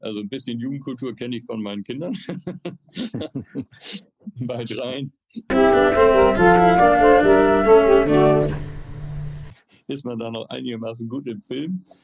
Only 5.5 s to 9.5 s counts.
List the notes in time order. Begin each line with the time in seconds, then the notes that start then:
5.50 C4 E4 G4 E5
5.73 B3 D4
5.93 A3 C4 C5
6.12 G3 A#4
6.35 F3 F4 A4 F5
6.58 E4
6.76 A#3 D4 D5
6.99 A3 C5
7.23 G3 A#4 E5
7.64 A3 C#4 A4
7.83 G4
8.04 D3 A3 F#4 D5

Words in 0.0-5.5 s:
Also ein bisschen Jugendkultur kenne ich von meinen Kindern. Bei dreien